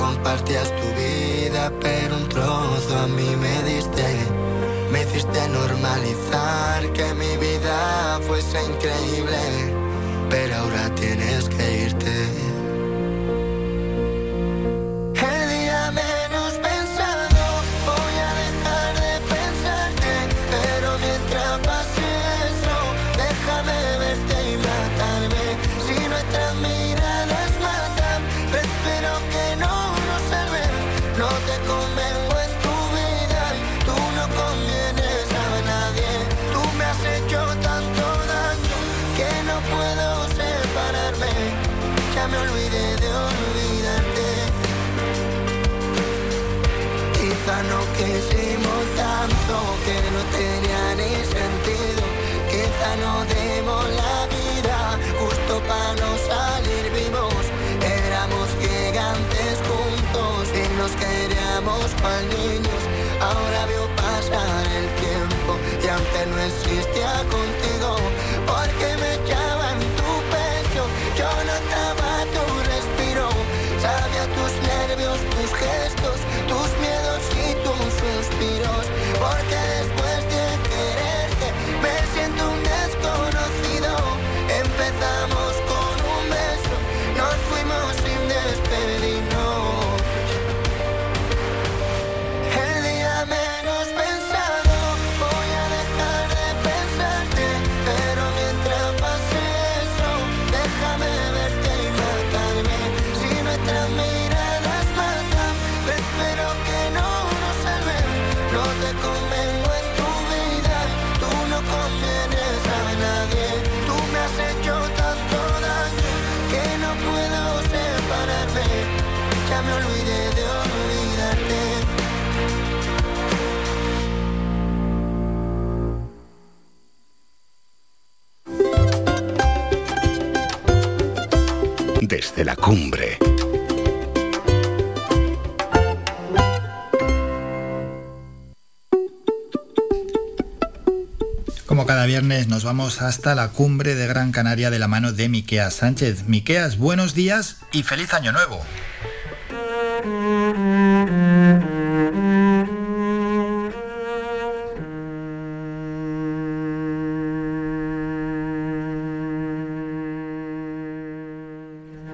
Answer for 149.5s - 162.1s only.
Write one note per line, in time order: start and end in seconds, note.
149.50 150.03 A#3
150.03 150.54 G#3
150.54 151.07 G3
151.08 151.61 F3
151.61 152.13 D#3
152.13 152.65 G3
152.65 153.70 G#3
153.71 154.76 A#3
154.78 162.14 D#3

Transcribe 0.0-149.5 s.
Compartías tu vida, pero un trozo a mí me diste. Me hiciste normalizar que mi vida fuese increíble, pero ahora tienes que irte. Niños. Ahora veo pasar el tiempo y aunque no existía Desde la cumbre. Como cada viernes nos vamos hasta la cumbre de Gran Canaria de la mano de Miqueas Sánchez. Miqueas, buenos días y feliz año nuevo.